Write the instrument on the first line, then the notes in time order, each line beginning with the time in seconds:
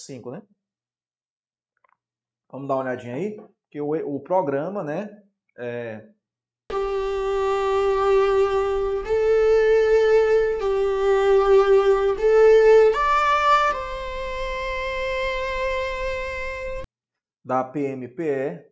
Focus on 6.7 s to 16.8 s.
viola
6.70 G4
9.05 A4
10.60 G4
12.18 A4
12.93 D5
13.72 C5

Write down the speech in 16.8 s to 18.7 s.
da PMPE